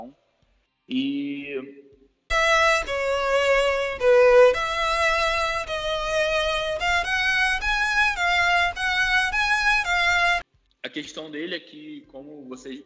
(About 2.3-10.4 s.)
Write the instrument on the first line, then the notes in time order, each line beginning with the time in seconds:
violin
2.30 E5
2.86 C#5
4.00 B4
4.54 E5
5.66 D#5
6.80 F5
7.04 F#5
7.61 G#5
8.16 F5
8.75 F#5
9.31 G#5
9.84 F5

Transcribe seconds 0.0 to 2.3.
um. E